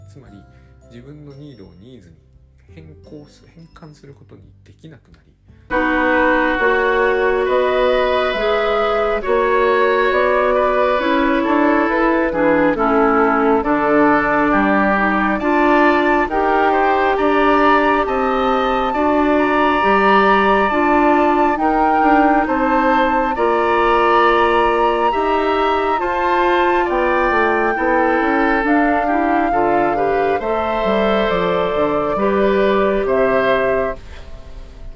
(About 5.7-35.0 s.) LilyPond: <<
  \new Staff \with { instrumentName = "flute" } { \time 4/4 \tempo 4 = 68 b'4 cis''4 dis''4 e''4 | cis''4 d''4 cis''4 b'4 | a'4 d''2 a''4 | g''4 ais''4 a''4. ais''8~ |
ais''4 a''4 g''4 a''4 | ais''2. a''4 | g''2 f''2 | e''4 d''2 e''4 | }
  \new Staff \with { instrumentName = "oboe" } { \time 4/4 fis'2 b'2 | cis''4. b'4 a'4 gis'8 | e'4 a'4 g'4 d''4 | ais'8 c''8 d''4 dis''4 d''4~ |
d''2 ais'4 c''4 | d''2 e''4 c''4 | d''4 a'4. g'8 a'8 b'8 | c''2 b'4 c''4 | }
  \new Staff \with { instrumentName = "clarinet" } { \time 4/4 dis'4 fis'2 gis'4 | fis'2 e'4. d'8 | cis'4 d'4. dis'8 f'4 | g'2. fis'4 |
g'4 f'4 dis'2 | f'2 g'4 f'4~ | f'4 e'4 d'8 e'8 f'8 g'8 | a'2 g'2 | }
  \new Staff \with { instrumentName = "bassoon" } { \time 4/4 b4 ais4 b4 gis4 | ais4 b4 cis'8 d'8 e'8 e8 | a4 d4 g4 d'4 | dis'4 d'4 c'4 d'4 |
g4 d'4 dis'8 d'8 c'4 | ais2 dis'4 f'4 | b8 a8 b8 cis'8 d'4 d4 | a8 g8 f8 d8 g4 c4 | }
>>